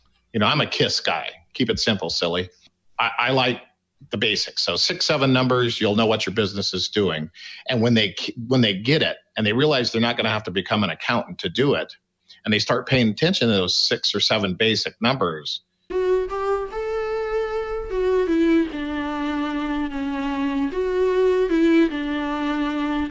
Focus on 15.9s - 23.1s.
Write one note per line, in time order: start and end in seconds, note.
15.90 16.28 F#4
16.29 16.69 G4
16.71 17.90 A4
17.90 18.27 F#4
18.27 18.67 E4
18.72 19.90 D4
19.90 20.70 C#4
20.71 21.49 F#4
21.49 21.89 E4
21.89 23.09 D4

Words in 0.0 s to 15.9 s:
You know, I'm a KISS guy. Keep it simple, silly. I, I like the basics. So six, seven numbers, you'll know what your business is doing. And when they when they get it and they realize they're not going to have to become an accountant to do it, and they start paying attention to those six or seven basic numbers,